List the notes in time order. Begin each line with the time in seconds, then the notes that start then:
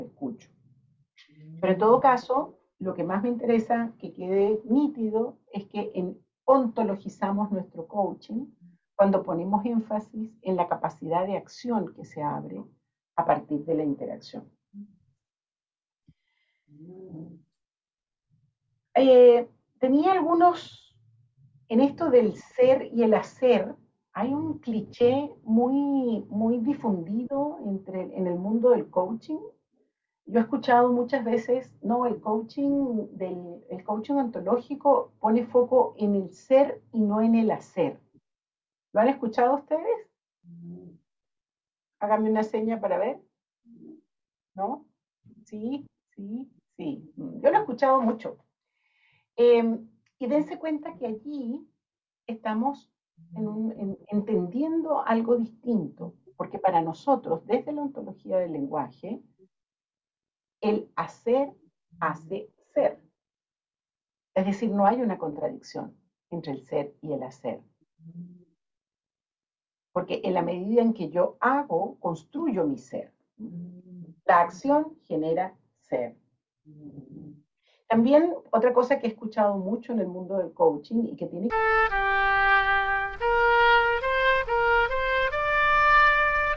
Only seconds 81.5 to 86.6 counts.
81.50 A4
81.90 G4
83.20 A#4
84.01 C5
84.47 A#4
84.89 C5
85.31 D5